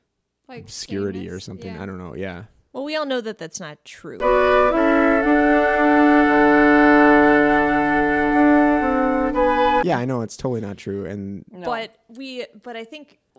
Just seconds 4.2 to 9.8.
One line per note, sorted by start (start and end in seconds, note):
4.20 4.72 B3
4.20 4.68 F#4
4.20 4.71 B4
4.20 4.71 D5
4.68 5.24 C#4
4.68 5.20 E4
4.68 5.21 E5
4.76 9.34 A4
5.21 9.83 D4
5.21 6.27 D4
5.21 9.32 F#5
6.27 8.32 D3
8.33 8.80 D4
8.80 9.32 C4
9.33 9.83 B3
9.33 9.83 B4
9.33 9.83 G#5